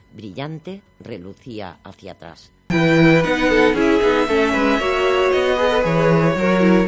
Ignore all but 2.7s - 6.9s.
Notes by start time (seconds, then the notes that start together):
2.70 E3 E4 B4 G5
3.23 B3 D#4 F#5
3.49 A4
3.73 C#4 E4 G#4
3.79 E5
4.01 B3 D#4
4.27 A3 C#4 A4
4.53 G#3 B4
4.78 A#3 F#4 C#5
5.31 B3 D#5
5.55 G#4 B4
5.70 A4
5.80 E3 G#4 C#5
6.35 F#3 F#4 A#4
6.60 E4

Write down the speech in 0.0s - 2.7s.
brillante relucía hacia atrás,